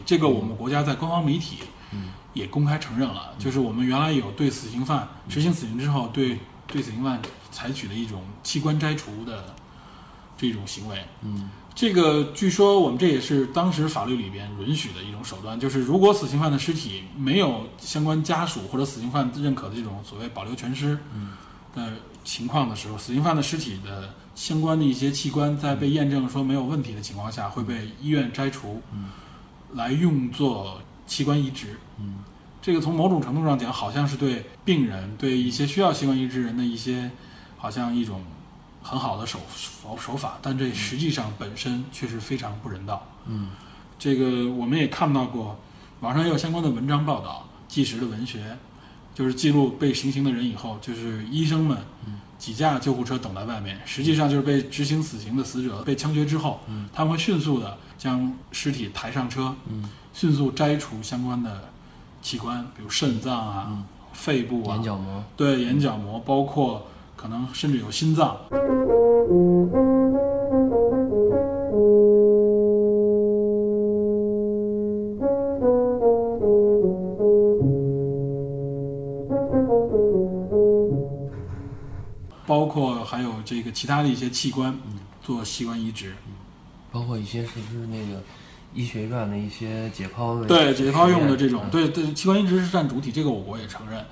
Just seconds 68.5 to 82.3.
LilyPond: \new Staff \with { instrumentName = "tuba" } { \time 4/4 \tempo 4 = 150 cis'8 c'8 ais4 f4 c'4 | cis'4 c'8 ais8 c'8 gis8 cis'4 | gis1~ | gis1~ |
gis8. cis'4 b4 ais4 gis16~ | gis8. fis4 gis4 cis4~ cis16~ | cis2. cis'8 c'8 | ais8 gis8 fis4 gis4 cis4 | }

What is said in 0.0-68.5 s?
这个我们国家在官方媒体也公开承认了，就是我们原来有对死刑犯执行死刑之后对对死刑犯采取的一种器官摘除的这种行为。嗯，这个据说我们这也是当时法律里边允许的一种手段，就是如果死刑犯的尸体没有相关家属或者死刑犯认可的这种所谓保留全尸的情况的时候，死刑犯的尸体的相关的一些器官在被验证说没有问题的情况下，会被医院摘除，来用作器官移植。嗯，这个从某种程度上讲，好像是对病人、对一些需要器官移植人的一些，好像一种很好的手手手法，但这实际上本身却是非常不人道。嗯，这个我们也看到过，网上也有相关的文章报道，纪实的文学，就是记录被行刑的人以后，就是医生们几架救护车等在外面，实际上就是被执行死刑的死者被枪决之后，他们会迅速的将尸体抬上车，嗯。迅速摘除相关的器官，比如肾脏啊、肺部啊、眼角膜，对眼角膜，包括可能甚至有心脏，